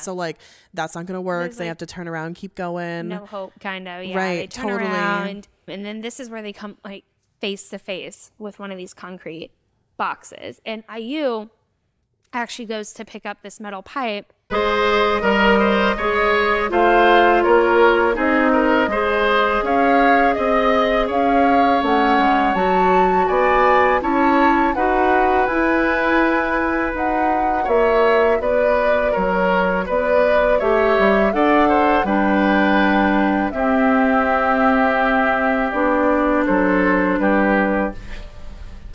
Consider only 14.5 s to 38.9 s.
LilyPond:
<<
  \new Staff \with { instrumentName = "flute" } { \time 4/4 \tempo 4 = 82 dis''2. f''4 | cis''4 dis''2 f''4 | dis''4 f''4 fis''4 a''4 | gis''4 a''4 fis''4 gis''4~ |
gis''4 fis''4 e''4 d''4 | cis''4 d''4 e''4 fis''4 | g''2 e''2~ | e''4 d''4 c''4 b'4 | }
  \new Staff \with { instrumentName = "oboe" } { \time 4/4 c''4 ais'8 c''8 cis''4 c''4 | ais'4 gis'8 ais'8 c''4 cis''4 | dis''4 cis''2. | d''4 cis''4 b'2~ |
b'2 cis''4 b'4 | ais'4 b'4 cis''4 d''8 c''8 | b'2 g'2~ | g'2 a'4 g'4 | }
  \new Staff \with { instrumentName = "clarinet" } { \time 4/4 gis'4 ais'4 gis'4 f'4~ | f'4 dis'4 gis'2~ | gis'2 cis'4 fis'4~ | fis'4 e'4 fis'4 e'4~ |
e'4 fis'2.~ | fis'2 g'4 a'4 | d'2 c'2~ | c'4 d'2. | }
  \new Staff \with { instrumentName = "bassoon" } { \time 4/4 gis4 g4 gis4 a4 | ais4 c'4 gis4 cis'4 | c'4 cis'4 a8 gis8 fis4 | b4 cis'4 dis'4 e'4~ |
e'4 dis'4 ais4 b4 | fis4 b4 a8 g8 d'4 | g2 c'2~ | c'4 b4 fis4 g4 | }
>>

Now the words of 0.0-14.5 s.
so like that's not gonna work There's, they like, have to turn around keep going no hope kind of yeah Right, they turn totally. around and then this is where they come like face to face with one of these concrete boxes and IU actually goes to pick up this metal pipe